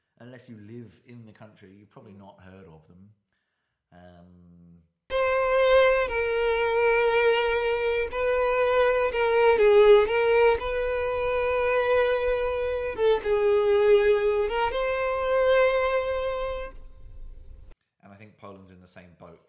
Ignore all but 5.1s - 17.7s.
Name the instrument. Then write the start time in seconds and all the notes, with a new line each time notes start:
violin
5.10 C5
6.08 A#4
8.11 B4
9.12 A#4
9.58 G#4
10.07 A#4
10.59 B4
12.95 A4
13.23 G#4
14.48 A#4
14.71 C5